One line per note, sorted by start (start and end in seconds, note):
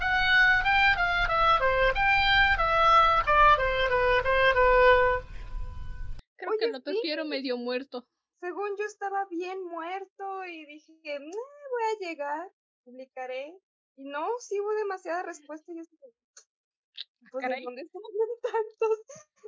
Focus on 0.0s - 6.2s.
0.00 0.64 F#5
0.64 0.96 G5
0.96 1.28 F5
1.28 1.60 E5
1.60 1.92 C5
1.94 2.58 G5
2.58 3.23 E5
3.26 3.58 D5
3.58 3.89 C5
3.89 4.22 B4
4.24 4.54 C5
4.54 5.20 B4